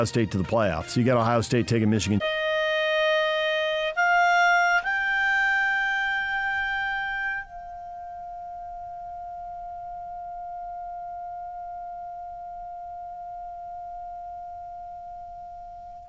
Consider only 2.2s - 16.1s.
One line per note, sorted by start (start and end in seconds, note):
2.20 3.94 D#5
3.95 4.82 F5
4.83 7.44 G5
7.44 16.09 F5